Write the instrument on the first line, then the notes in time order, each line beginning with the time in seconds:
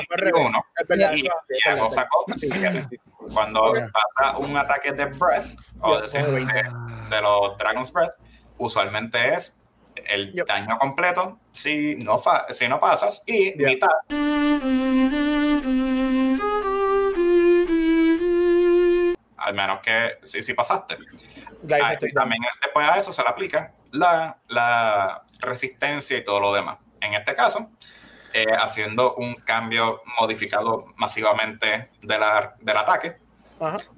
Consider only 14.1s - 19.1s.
viola
14.10 D4
14.60 C4
15.10 D4
15.63 C4
16.38 G#4
16.61 G4
17.15 F4
17.68 E4
18.18 F4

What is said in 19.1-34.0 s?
al menos que si, si pasaste. También después a eso se le aplica la, la resistencia y todo lo demás. En este caso, eh, haciendo un cambio modificado masivamente de la- del ataque, Ajá.